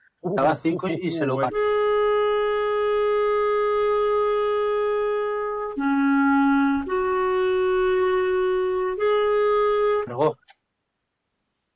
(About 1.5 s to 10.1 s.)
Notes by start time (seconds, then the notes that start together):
1.50 G#4
5.76 C#4
6.86 F#4
8.97 G#4